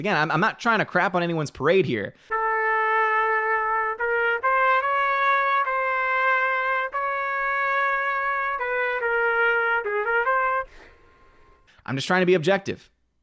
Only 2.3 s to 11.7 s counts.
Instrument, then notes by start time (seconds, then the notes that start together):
trumpet
2.30 A4
3.98 A#4
4.42 C5
4.81 C#5
5.65 C5
6.92 C#5
8.59 B4
9.01 A#4
9.85 G#4
10.05 A#4
10.25 C5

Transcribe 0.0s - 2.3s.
Again, I'm, I'm not trying to crap on anyone's parade here.